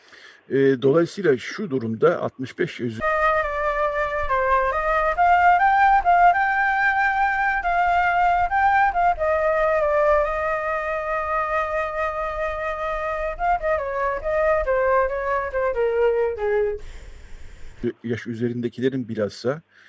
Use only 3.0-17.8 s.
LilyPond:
\new Staff \with { instrumentName = "flute" } { \time 4/4 \tempo 4 = 139 dis''4 d''2 c''4 | dis''4 f''4 g''4 f''8. g''16~ | g''2~ g''8. f''4~ f''16~ | f''8. g''4 f''8 dis''4. d''16~ |
d''8. dis''2.~ dis''16~ | dis''1 | f''8 dis''8 cis''4 dis''4 c''4 | cis''4 c''8 ais'4. gis'4 | }